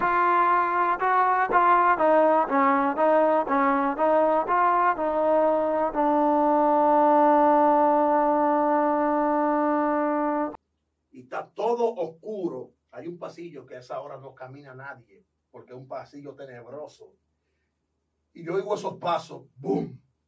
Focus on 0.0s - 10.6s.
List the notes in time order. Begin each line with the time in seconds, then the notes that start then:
0.00 F4
1.00 F#4
1.51 F4
1.98 D#4
2.48 C#4
2.96 D#4
3.48 C#4
3.96 D#4
4.47 F4
4.96 D#4
5.93 D4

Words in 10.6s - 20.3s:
Y está todo oscuro. Hay un pasillo que a esa hora no camina nadie, porque es un pasillo tenebroso. Y yo oigo esos pasos, boom,